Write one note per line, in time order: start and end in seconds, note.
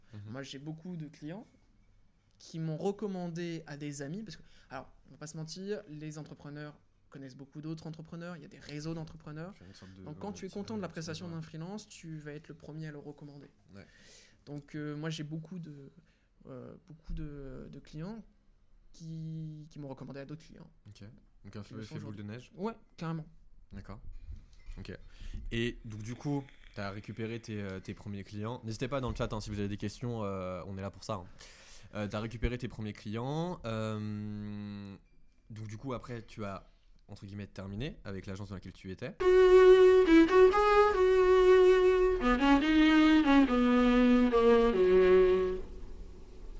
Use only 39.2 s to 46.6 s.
39.20 40.05 F#4
40.06 40.28 E4
40.29 40.50 F#4
40.52 40.93 G#4
40.93 42.20 F#4
42.20 42.39 B3
42.39 42.60 C#4
42.61 43.24 D#4
43.24 43.45 C#4
43.48 44.31 B3
44.31 44.73 A#3
44.73 45.57 F#3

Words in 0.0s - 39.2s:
Mhm. Moi, j'ai beaucoup de clients qui m'ont recommandé à des amis, parce que, alors, on va pas se mentir, les entrepreneurs connaissent beaucoup d'autres entrepreneurs, il y a des réseaux d'entrepreneurs. De- Donc quand ouais, tu es content de la prestation d'un freelance, tu vas être le premier à le recommander. Ouais. Donc euh, moi j'ai beaucoup de, euh, beaucoup de, de clients qui, qui m'ont recommandé à d'autres clients. Ok. Donc un peu effet boule de neige? Ouais, carrément. D'accord. Ok. Et donc du coup, tu as récupéré tes, euh, tes premiers clients. N'hésitez pas dans le chat hein, si vous avez des questions, euh, on est là pour ça. tu as récupéré tes premiers clients. euh, donc du coup, après, tu as, entre guillemets, terminé avec l'agence dans laquelle tu étais.